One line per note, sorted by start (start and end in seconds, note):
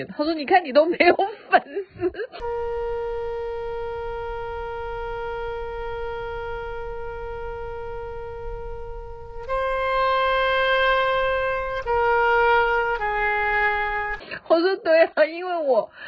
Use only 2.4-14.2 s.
2.40 9.46 A#4
9.47 11.82 C5
11.85 12.99 A#4
12.99 14.16 G#4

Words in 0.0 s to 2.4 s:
他说你看你都没有粉丝，